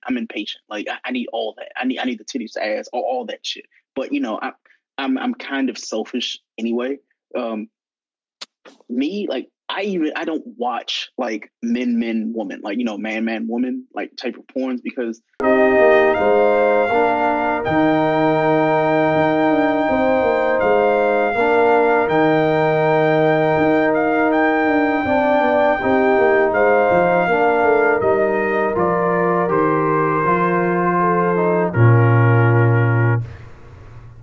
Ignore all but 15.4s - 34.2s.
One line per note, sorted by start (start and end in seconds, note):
15.40 15.78 C4
15.40 16.88 D#4
15.40 16.16 G4
15.40 16.13 D#5
15.78 16.15 A#3
16.13 16.89 G#3
16.13 16.89 C5
16.13 17.62 F5
16.89 17.63 A#3
16.89 17.63 D4
16.89 19.86 A#4
17.63 19.15 D#3
17.63 21.33 D#4
17.63 20.59 G5
19.15 19.50 D#4
19.50 19.87 D4
19.89 20.22 C4
19.89 21.34 C5
20.22 20.59 A#3
20.59 21.35 G#3
20.59 22.08 F5
21.34 22.08 A#3
21.34 22.08 D4
21.34 25.05 A#4
22.08 23.56 D#3
22.08 25.05 D#4
22.08 23.94 G5
23.57 24.67 D#4
23.94 24.31 F5
24.31 26.53 G5
24.67 25.04 D4
25.04 25.40 C4
25.04 25.80 D4
25.04 25.79 D5
25.40 25.77 B3
25.81 26.17 C4
25.81 27.30 D#4
25.81 26.53 G4
26.17 26.52 A#3
26.52 26.89 G#3
26.52 27.27 C5
26.52 28.00 F5
26.90 27.27 F3
27.27 27.63 A#3
27.27 28.02 D4
27.27 30.98 A#4
27.63 28.00 A3
28.00 28.75 G3
28.00 28.74 D#4
28.00 28.74 D#5
28.74 29.48 F3
28.74 29.48 F4
28.74 29.50 D5
29.48 30.23 D#3
29.48 30.22 G4
29.48 31.72 C5
30.25 31.73 F3
30.25 31.36 F4
30.99 31.71 A4
31.36 31.73 D#4
31.71 33.23 A#2
31.71 33.21 C#4
31.71 33.19 F4
31.71 33.21 A#4